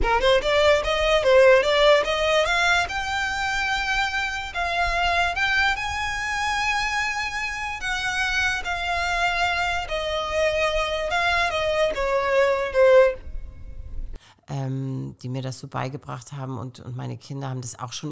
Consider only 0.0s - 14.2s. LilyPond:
\new Staff \with { instrumentName = "violin" } { \time 4/4 \tempo 4 = 146 ais'8 c''8 d''4 dis''4 c''4 | d''4 dis''4 f''4 g''4~ | g''2. f''4~ | f''4 g''4 gis''2~ |
gis''2. fis''4~ | fis''4 f''2. | dis''2. f''4 | dis''4 cis''2 c''4 | }